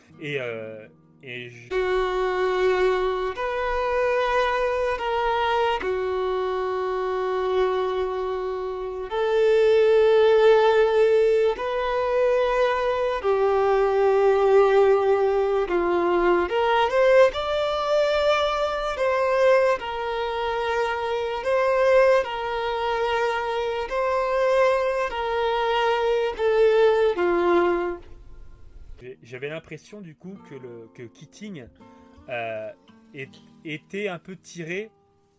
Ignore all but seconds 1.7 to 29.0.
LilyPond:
\new Staff \with { instrumentName = "violin" } { \time 4/4 \tempo 4 = 73 fis'2 b'2 | ais'4 fis'2.~ | fis'4 a'2. | b'2 g'2~ |
g'4 f'4 ais'8 c''8 d''4~ | d''4 c''4 ais'2 | c''4 ais'2 c''4~ | c''8 ais'4. a'4 f'4 | }